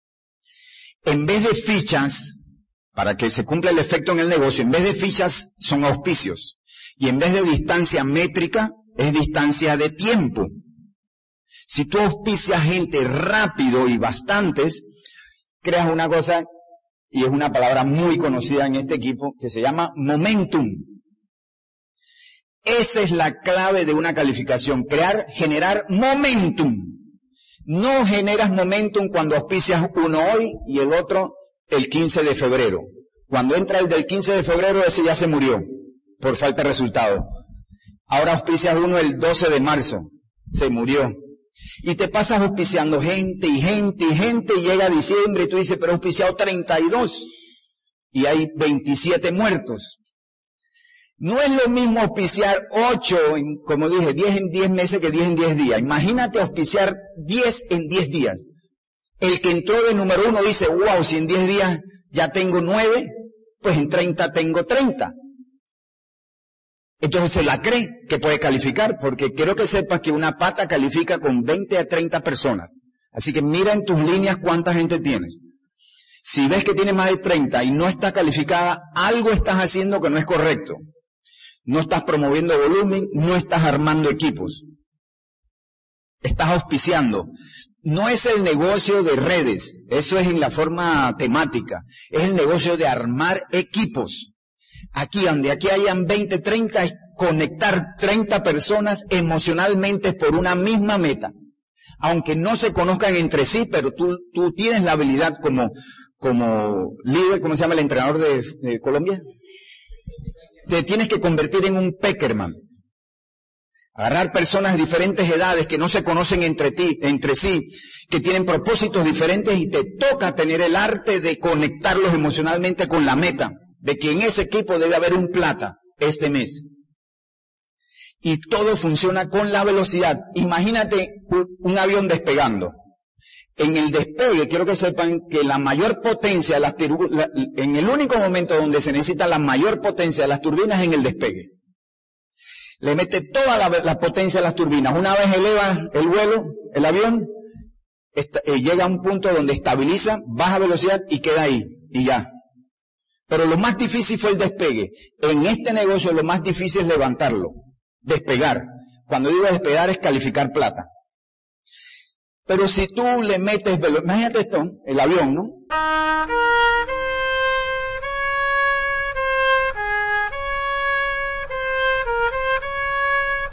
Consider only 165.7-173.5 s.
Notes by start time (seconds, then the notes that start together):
165.70 D#4
166.28 A#4
166.87 C5
168.01 C#5
169.15 C5
169.75 G#4
170.31 C#5
171.49 C5
172.05 A#4
172.31 C5
172.61 C#5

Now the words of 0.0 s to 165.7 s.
En vez de fichas, para que se cumpla el efecto en el negocio, en vez de fichas son auspicios. Y en vez de distancia métrica, es distancia de tiempo. Si tú auspicias gente rápido y bastantes, creas una cosa, y es una palabra muy conocida en este equipo, que se llama momentum. Esa es la clave de una calificación, crear, generar momentum. No generas momentum cuando auspicias uno hoy y el otro el 15 de febrero. Cuando entra el del 15 de febrero, ese ya se murió por falta de resultado. Ahora auspicias uno el 12 de marzo. Se murió. Y te pasas auspiciando gente y gente y gente y llega diciembre y tú dices, pero he auspiciado 32 y hay 27 muertos. No es lo mismo auspiciar 8, como dije, 10 en 10 meses que 10 en 10 días. Imagínate auspiciar 10 en 10 días. El que entró de número uno dice, wow, si en 10 días ya tengo 9, pues en 30 tengo 30. Entonces se la cree que puede calificar, porque quiero que sepas que una pata califica con 20 a 30 personas. Así que mira en tus líneas cuánta gente tienes. Si ves que tienes más de 30 y no está calificada, algo estás haciendo que no es correcto. No estás promoviendo volumen, no estás armando equipos. Estás auspiciando. No es el negocio de redes, eso es en la forma temática. Es el negocio de armar equipos. Aquí, donde aquí hayan 20, 30, es conectar 30 personas emocionalmente por una misma meta. Aunque no se conozcan entre sí, pero tú, tú tienes la habilidad como, como líder, ¿cómo se llama el entrenador de, de Colombia? Te tienes que convertir en un Peckerman. Agarrar personas de diferentes edades que no se conocen entre ti, entre sí, que tienen propósitos diferentes y te toca tener el arte de conectarlos emocionalmente con la meta de que en ese equipo debe haber un plata este mes. Y todo funciona con la velocidad. Imagínate un, avión despegando. En el despegue, quiero que sepan que la mayor potencia, de las en el único momento donde se necesita la mayor potencia de las turbinas es en el despegue. Le mete toda la, potencia a las turbinas. Una vez eleva el vuelo, el avión, eh, llega a un punto donde estabiliza, baja velocidad y queda ahí. Y ya, pero lo más difícil fue el despegue. En este negocio lo más difícil es levantarlo, despegar. Cuando digo despegar es calificar plata. Pero si tú le metes, imagínate esto, el avión, ¿no?